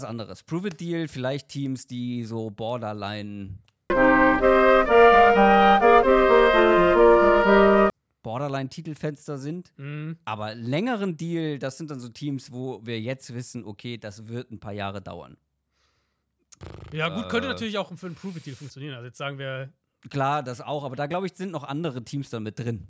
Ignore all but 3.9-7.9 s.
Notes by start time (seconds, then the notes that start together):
3.90 C3 D#4 G4 C5
4.38 C4 G4 C5 D#5
4.85 A#3 A#4 D5 F5
5.11 G#3
5.34 G3 D#5 G5
5.80 A#3 G#4 D5 F5
6.02 C4 G4 C5 D#5
6.28 A#3
6.52 A3 F4
6.76 F3
6.94 A#3 A#4 D5
7.21 G#3
7.43 G3 G4 D#5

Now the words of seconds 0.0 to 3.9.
anderes. Prove It Deal vielleicht Teams, die so Borderline